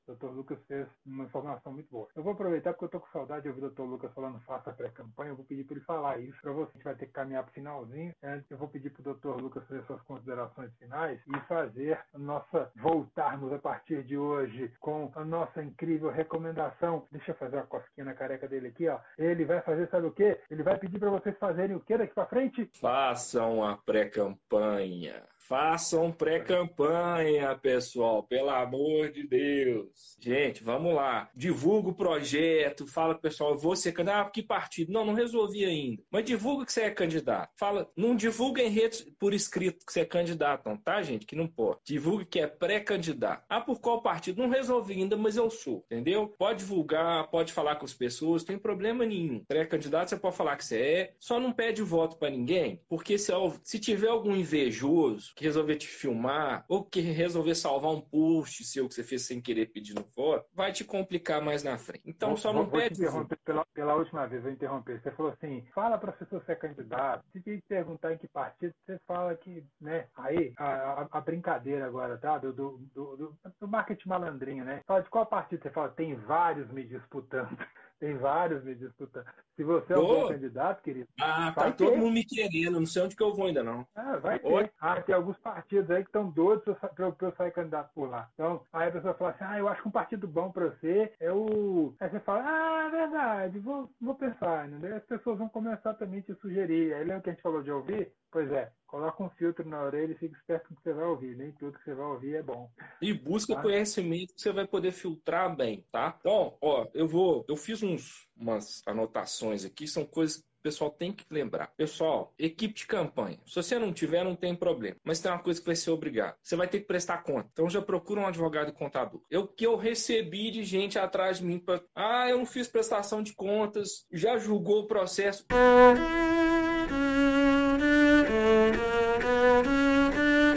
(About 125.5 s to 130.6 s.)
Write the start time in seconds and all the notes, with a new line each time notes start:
125.50 B3
125.96 E4
126.89 C#4
127.79 D4
128.27 A3
128.74 A#3
129.22 B3
129.65 C#4
130.15 D4